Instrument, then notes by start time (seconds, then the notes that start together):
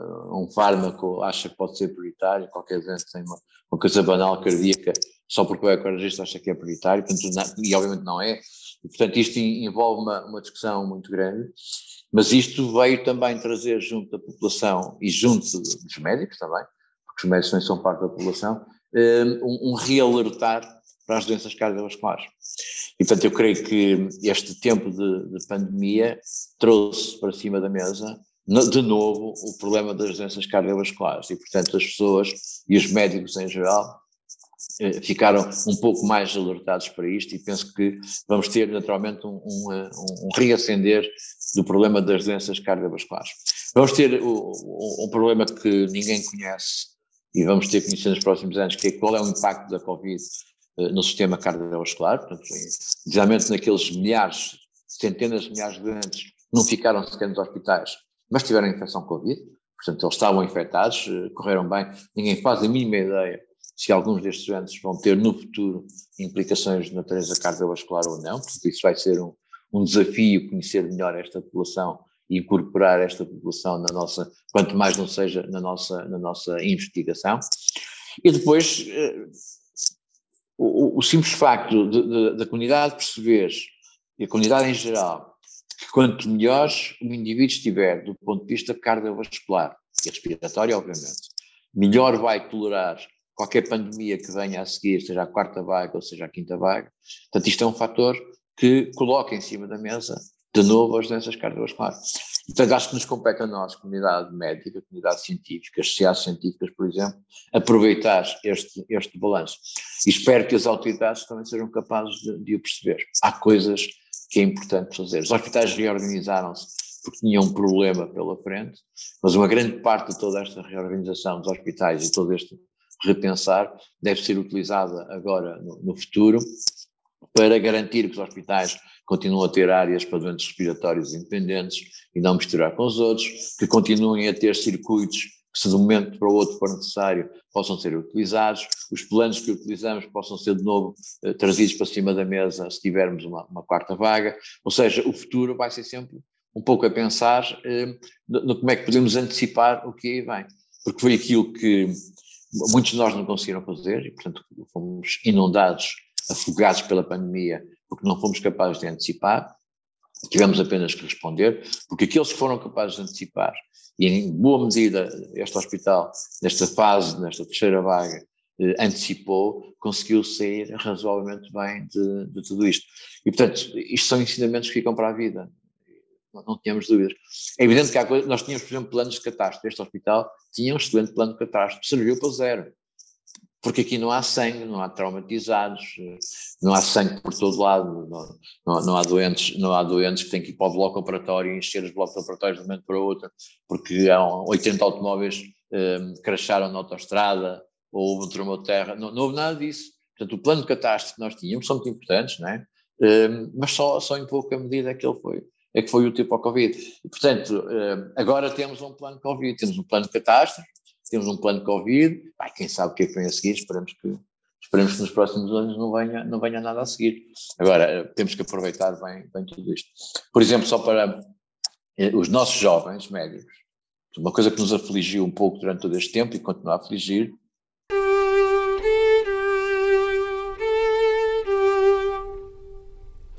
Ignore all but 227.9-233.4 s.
violin
227.90 G4
228.82 A4
229.25 G4
230.58 A4
231.44 G4